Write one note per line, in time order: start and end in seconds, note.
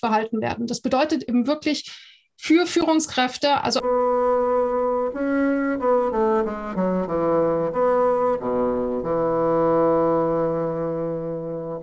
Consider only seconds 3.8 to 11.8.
3.80 5.10 B3
5.13 5.79 C#4
5.79 6.11 B3
6.11 6.44 A3
6.44 6.75 G#3
6.75 7.07 F#3
7.07 7.72 E3
7.72 8.37 B3
8.39 9.03 B2
9.03 11.80 E3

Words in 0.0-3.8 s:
behalten werden. Das bedeutet eben wirklich für Führungskräfte, also